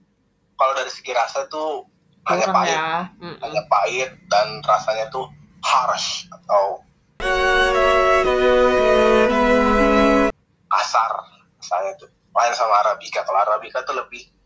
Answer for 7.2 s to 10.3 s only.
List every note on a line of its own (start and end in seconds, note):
7.20 8.23 A#3
7.20 9.26 F#4
7.20 8.25 C#5
7.20 7.73 F#5
7.74 8.23 E5
8.23 8.77 B3
8.23 10.30 B4
8.23 9.27 D#5
8.78 9.29 A3
9.26 10.30 G#3
9.26 9.77 B3
9.26 10.30 E5
9.77 10.29 C#4